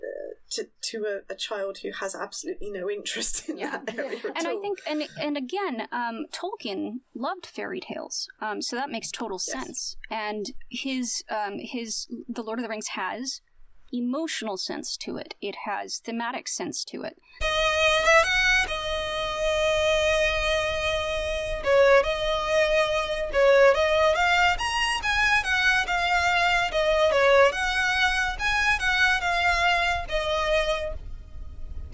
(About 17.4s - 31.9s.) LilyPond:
\new Staff \with { instrumentName = "violin" } { \time 4/4 \tempo 4 = 142 dis''4. e''8 fis''4 dis''4~ | dis''1~ | dis''2 cis''4 dis''4~ | dis''2 cis''4 dis''4 |
f''4 ais''4 gis''4 fis''4 | f''2 dis''4 cis''4 | fis''2 gis''4 fis''4 | f''2 dis''2 | }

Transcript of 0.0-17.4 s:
to to a, a child who has absolutely no interest in Yeah. that area at and I think, and and again, um, Tolkien loved fairy tales, um, so that makes total Yes. sense. And his um, his The Lord of the Rings has emotional sense to it. It has thematic sense to it,